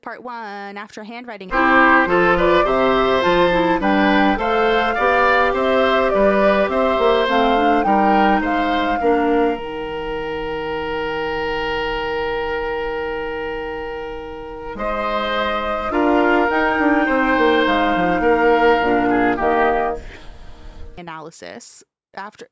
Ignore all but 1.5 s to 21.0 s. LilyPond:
<<
  \new Staff \with { instrumentName = "flute" } { \time 4/4 \tempo 4 = 104 c''4. d''8 e''4 a''4 | g''4 f''2 e''4 | d''4 e''4 f''4 g''4 | f''2 g''2~ |
g''1~ | g''2. dis''4~ | dis''4 f''4 g''2 | f''2. dis''4 | }
  \new Staff \with { instrumentName = "oboe" } { \time 4/4 g'4 a'8 b'8 c''2 | b'4 c''4 d''4 c''4 | b'4 c''2 ais'4 | c''4 ais'2.~ |
ais'1~ | ais'2. c''4~ | c''4 ais'2 c''4~ | c''4 ais'4. gis'8 g'4 | }
  \new Staff \with { instrumentName = "clarinet" } { \time 4/4 e'4 f'4 g'4 f'8 e'8 | d'4 a'4 g'2~ | g'2 c'8 d'8 dis'4~ | dis'4 d'4 dis'2~ |
dis'1~ | dis'1~ | dis'4 f'4 dis'2~ | dis'2 d'4 ais4 | }
  \new Staff \with { instrumentName = "bassoon" } { \time 4/4 c'4 f4 c4 f4 | g4 a4 b4 c'4 | g4 c'8 ais8 a4 g4 | gis4 ais4 dis2~ |
dis1~ | dis2. gis4~ | gis4 d'4 dis'8 d'8 c'8 ais8 | gis8 f8 ais4 ais,4 dis4 | }
>>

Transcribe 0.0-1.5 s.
part one. After handwriting